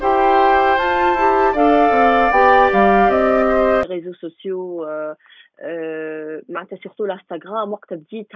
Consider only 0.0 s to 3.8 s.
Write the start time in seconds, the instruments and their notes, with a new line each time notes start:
0.00 bassoon E4, clarinet G4, oboe C5, flute G5
0.77 bassoon F4, clarinet F4, flute A5
1.14 bassoon E4, clarinet G4
1.52 bassoon D4, clarinet A4, oboe D5, flute F5
1.90 bassoon C4
2.31 bassoon B3, clarinet G4, flute G5
2.72 bassoon G3, flute F5
3.08 bassoon C4, flute D#5
3.48 oboe C5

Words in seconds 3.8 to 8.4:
réseaux sociaux معناتها surtout الانستغرام وقتها بديت